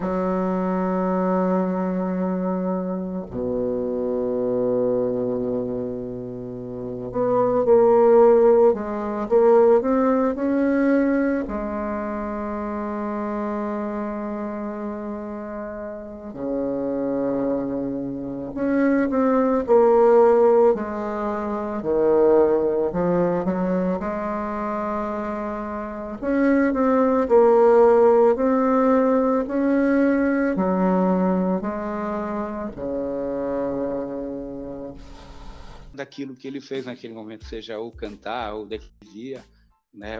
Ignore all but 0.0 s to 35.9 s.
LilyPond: \new Staff \with { instrumentName = "bassoon" } { \time 4/4 \tempo 4 = 55 fis2. b,4~ | b,2~ b,8 b8 ais4 | gis8 ais8 c'8 cis'4 gis4.~ | gis2. cis4~ |
cis4 cis'8 c'8 ais4 gis4 | dis4 f8 fis8 gis2 | cis'8 c'8 ais4 c'4 cis'4 | fis4 gis4 cis2 | }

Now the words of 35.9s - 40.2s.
daquilo que ele fez naquele momento, seja ou cantar, ou dia, né,